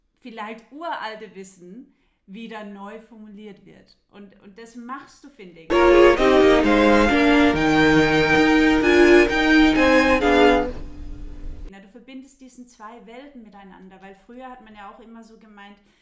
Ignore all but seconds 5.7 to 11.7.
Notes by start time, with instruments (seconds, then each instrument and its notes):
5.70 cello A#3, viola F4, violin A#4 C#5
5.91 violin G#4
6.16 cello C4, viola D#4, violin G4 D#5
6.40 cello A#3
6.63 cello G#3, violin C5 F5
7.09 cello A#3, viola D4, violin A#4
7.53 cello D#3, viola D#4, violin G5
8.35 cello D#4
8.81 cello D4, viola F4, violin G#5
9.28 cello D#4, viola D#4, violin G5
9.74 cello C4, violin C5 G#5
10.19 cello B3, viola D4, violin G#4 F5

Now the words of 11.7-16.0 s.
Na, du verbindest diesen zwei Welten miteinander, weil früher hat man ja auch immer so gemeint,